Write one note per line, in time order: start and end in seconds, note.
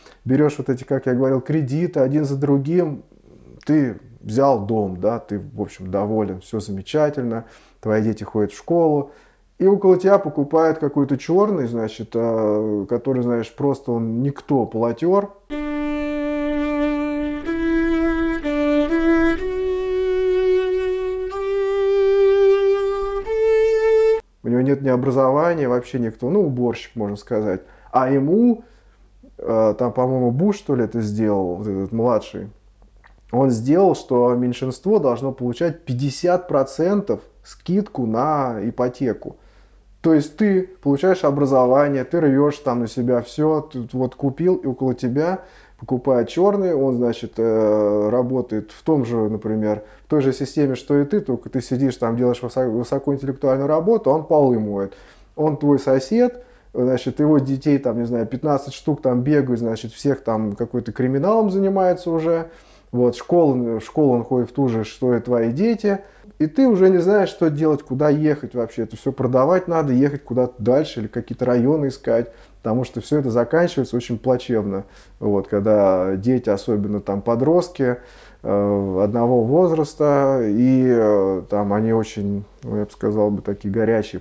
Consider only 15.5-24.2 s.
15.50 17.44 D4
17.45 18.42 E4
18.43 18.89 D4
18.89 19.37 E4
19.38 21.29 F#4
21.29 23.23 G4
23.25 24.20 A4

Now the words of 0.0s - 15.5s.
берешь вот эти, как я говорил, кредиты один за другим, ты взял дом, да, ты, в общем, доволен, все замечательно, твои дети ходят в школу, и около тебя покупает какой-то черный, значит, э, который, знаешь, просто он никто, платер,